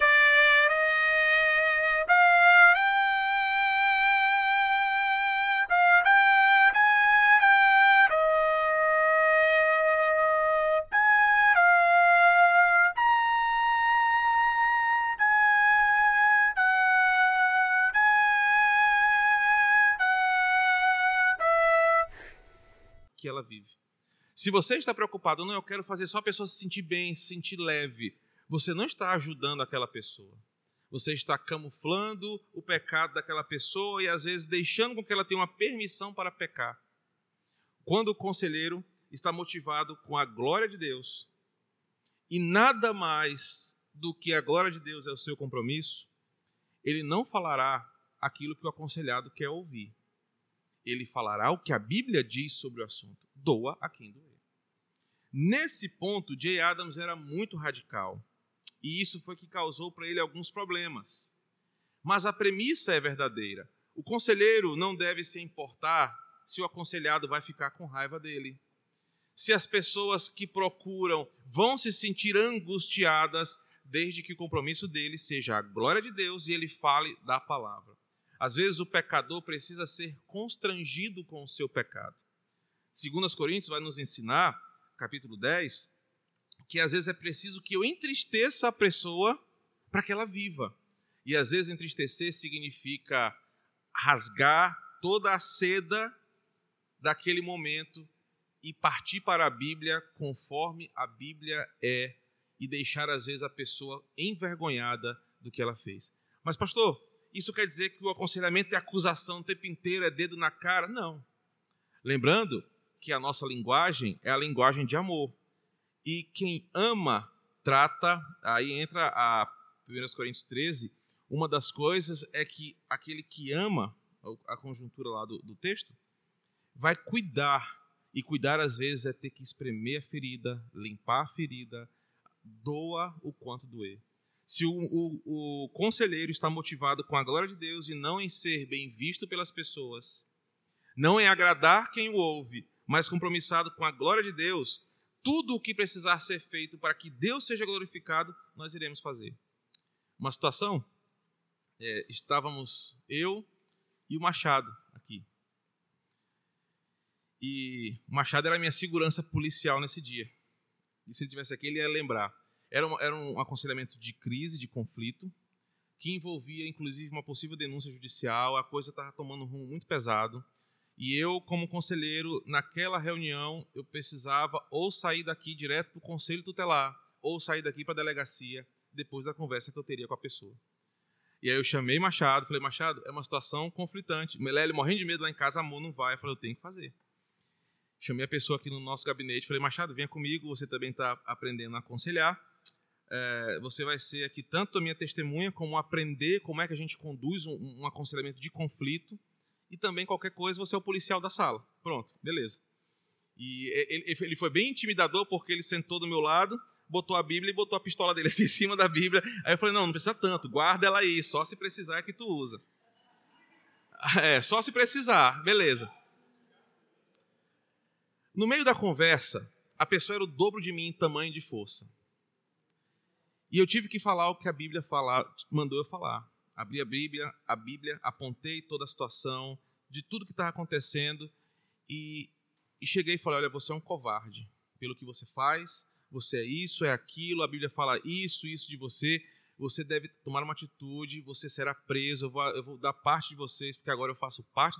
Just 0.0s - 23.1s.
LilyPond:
\new Staff \with { instrumentName = "trumpet" } { \time 4/4 \tempo 4 = 87 d''4 dis''2 f''4 | g''1~ | g''16 f''8 g''4 gis''4 g''4 dis''16~ | dis''2.~ dis''8. gis''16~ |
gis''8. f''2 ais''4~ ais''16~ | ais''2 gis''2 | fis''2 gis''2~ | gis''4 fis''2 e''4 | }